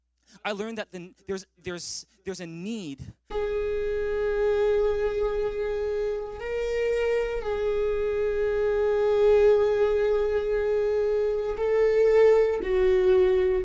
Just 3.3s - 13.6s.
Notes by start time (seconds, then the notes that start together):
3.30 G#4
6.39 A#4
7.42 G#4
11.57 A4
12.62 F#4